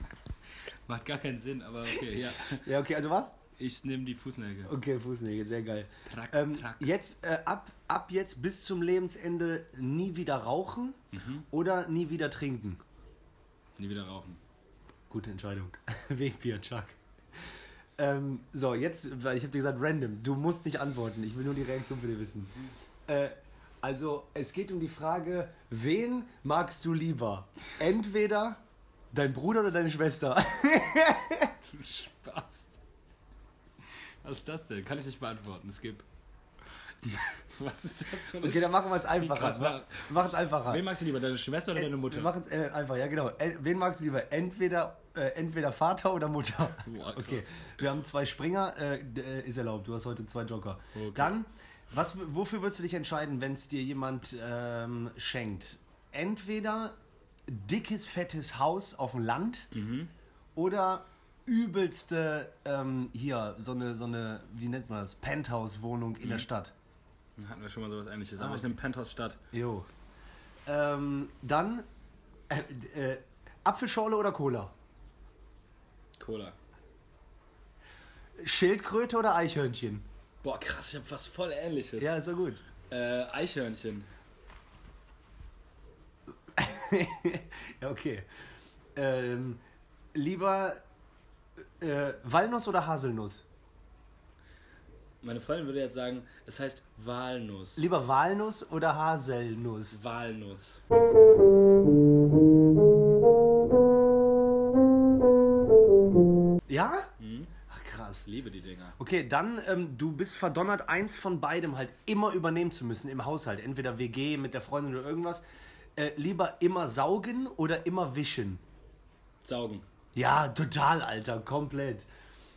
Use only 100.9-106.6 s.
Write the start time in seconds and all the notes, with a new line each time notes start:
100.90 A#3
101.13 A3
101.37 G3
101.84 D3
102.32 D#3
102.75 G#3
103.22 A#3
103.70 B3
104.73 C4
105.20 B3
105.68 A3
105.87 G3
106.13 F3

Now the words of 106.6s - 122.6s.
Ja? Mhm. Ach krass. Liebe die Dinger. Okay, dann ähm, du bist verdonnert, eins von beidem halt immer übernehmen zu müssen im Haushalt. Entweder WG mit der Freundin oder irgendwas. Äh, lieber immer saugen oder immer wischen? Saugen. Ja, total, Alter, komplett.